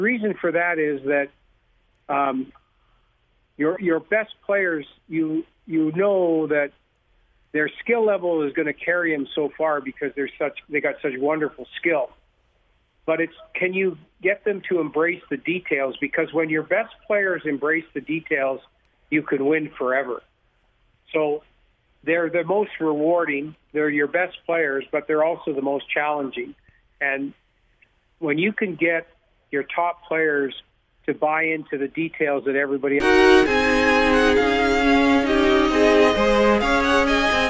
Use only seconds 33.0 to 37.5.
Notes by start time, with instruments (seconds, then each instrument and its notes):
33.00 cello D#4, viola F#4, violin A#4 F#5
33.44 cello C4, viola D#4, violin G#4 G#5
34.12 violin F#5
34.36 cello C#4, violin F5
34.82 viola C#4
35.22 viola D#4, violin G4 D#5
35.69 cello C4, violin G#4
36.15 cello G#3, viola G#4, violin C5
36.60 cello C#4, violin C#5 F5
36.83 violin F#5
37.06 violin D#5 G#5
37.31 cello C4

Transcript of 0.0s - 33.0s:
reason for that is that um, your your best players you you know that their skill level is going to carry them so far because they're such they got such wonderful skill. But it's can you get them to embrace the details because when your best players embrace the details, you can win forever. So they're the most rewarding. They're your best players, but they're also the most challenging. And when you can get your top players to buy into the details that everybody